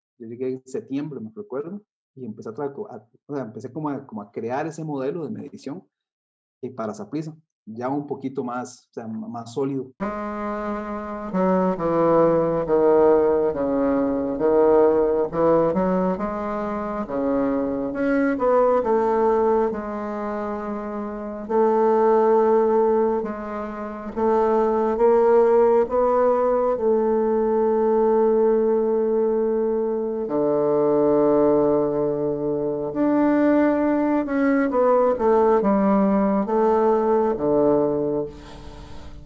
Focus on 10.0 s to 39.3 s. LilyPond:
\new Staff \with { instrumentName = "bassoon" } { \time 4/4 \tempo 4 = 68 gis4. fis8 e4 dis4 | cis4 dis4 e8 fis8 gis4 | cis4 cis'8 b8 a4 gis4~ | gis4 a2 gis4 |
a4 ais4 b4 a4~ | a2. d4~ | d2 d'4. cis'8 | b8 a8 g4 a4 d4 | }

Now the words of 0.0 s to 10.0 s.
yo llegué en septiembre, me recuerdo, y empecé a, o sea, empecé como a, como a crear ese modelo de medición y para Saprisa, ya un poquito más, o sea, más sólido.